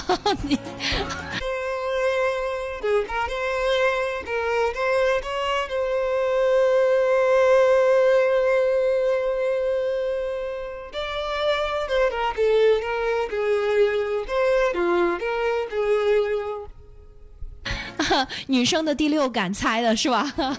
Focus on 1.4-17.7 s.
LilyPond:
\new Staff \with { instrumentName = "violin" } { \time 4/4 \tempo 4 = 126 c''2. gis'8 ais'8 | c''2 ais'4 c''4 | cis''4 c''2.~ | c''1~ |
c''1 | d''2 c''8 ais'8 a'4 | ais'4 gis'2 c''4 | f'4 ais'4 gis'2 | }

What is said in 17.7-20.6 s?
女生的第六感猜的是吧？